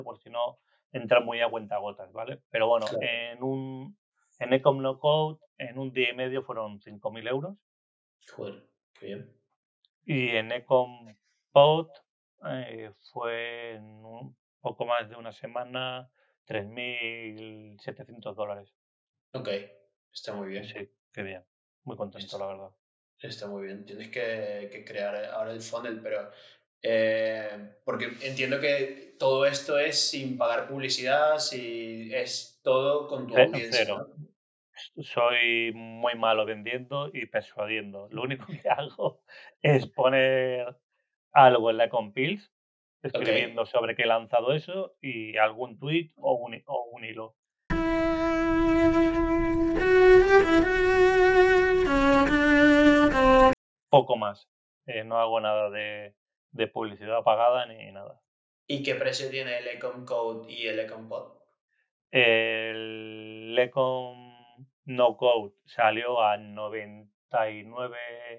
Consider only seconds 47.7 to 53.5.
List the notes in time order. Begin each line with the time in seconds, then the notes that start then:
47.70 E4
49.79 F#4
50.21 G4
50.43 E4
50.62 F#4
51.86 C#4
52.28 D4
53.11 C4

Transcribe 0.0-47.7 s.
porque si no, entra muy a cuenta gotas, ¿vale? Pero bueno, en un en Ecom No Code, en un día y medio fueron 5.000 euros. Joder, qué bien. Y en Ecom Pod eh, fue en un poco más de una semana 3.700 dólares. Ok, está muy bien. Sí, qué bien. Muy contento, la verdad. Está muy bien. Tienes que, que crear ahora el funnel, pero eh, porque entiendo que todo esto es sin pagar publicidad, si es todo con tu audiencia. Soy muy malo vendiendo y persuadiendo. Lo único que hago es poner algo en la compils, escribiendo sobre qué he lanzado eso y algún tweet o un, o un hilo.